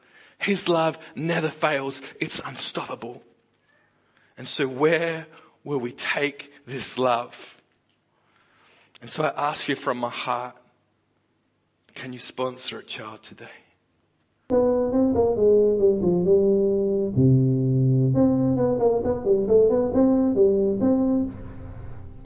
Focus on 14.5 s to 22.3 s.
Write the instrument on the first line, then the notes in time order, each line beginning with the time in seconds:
tuba
14.50 B3
14.91 C4
15.14 A#3
15.35 G#3
15.78 G3
16.02 F3
16.24 G3
17.16 C3
18.14 C4
18.56 B3
18.79 A#3
19.03 B3
19.25 G3
19.48 A3
19.69 B3
19.93 C4
20.35 G3
20.80 C4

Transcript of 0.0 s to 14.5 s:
His love never fails, it's unstoppable. And so, where will we take this love? And so, I ask you from my heart can you sponsor a child today?